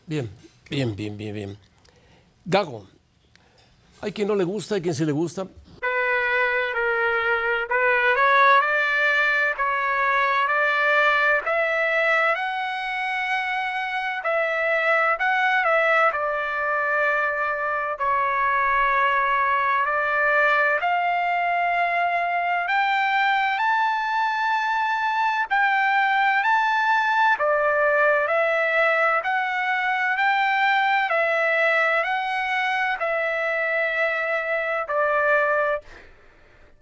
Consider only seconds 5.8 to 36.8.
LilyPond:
\new Staff \with { instrumentName = "trumpet" } { \time 4/4 \tempo 4 = 64 b'4 ais'4 b'8 cis''8 d''4 | cis''4 d''4 e''4 fis''4~ | fis''4 e''4 fis''8 e''8 d''4~ | d''4 cis''2 d''4 |
f''2 g''4 a''4~ | a''4 g''4 a''4 d''4 | e''4 fis''4 g''4 e''4 | fis''4 e''2 d''4 | }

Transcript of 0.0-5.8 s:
Bien, bien, bien, bien, bien. Gago. Hay quien no le gusta, hay quien sí le gusta.